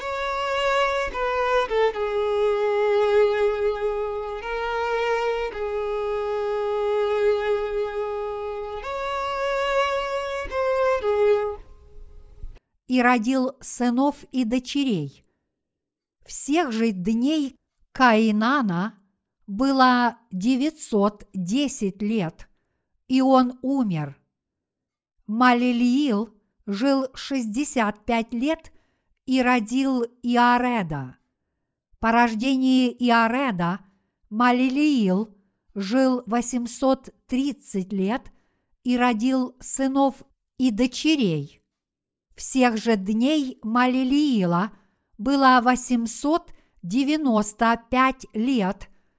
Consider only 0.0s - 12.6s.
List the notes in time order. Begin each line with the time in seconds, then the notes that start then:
0.00 C#5
1.13 B4
1.68 A4
1.93 G#4
4.41 A#4
5.52 G#4
8.82 C#5
10.50 C5
11.01 G#4